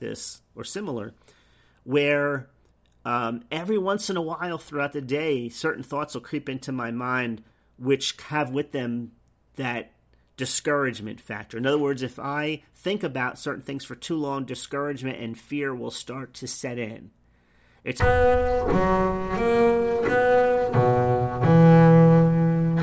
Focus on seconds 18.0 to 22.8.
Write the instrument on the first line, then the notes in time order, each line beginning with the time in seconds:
double bass
18.00 B3
18.71 F#3
19.36 A#3
20.08 B3
20.74 B2
21.43 E3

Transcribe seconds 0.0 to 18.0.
this or similar, where um, every once in a while throughout the day, certain thoughts will creep into my mind which have with them that discouragement factor. In other words, if I think about certain things for too long, discouragement and fear will start to set in. It's